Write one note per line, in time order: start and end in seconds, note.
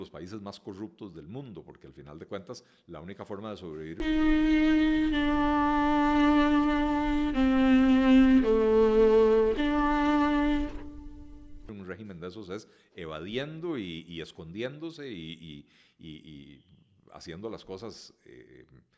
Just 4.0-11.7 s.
4.00 5.11 D#4
5.11 7.33 D4
7.33 8.43 C4
8.43 9.54 A3
9.57 10.68 D4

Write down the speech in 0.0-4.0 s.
los países más corruptos del mundo, porque al final de cuentas la única forma de sobrevivir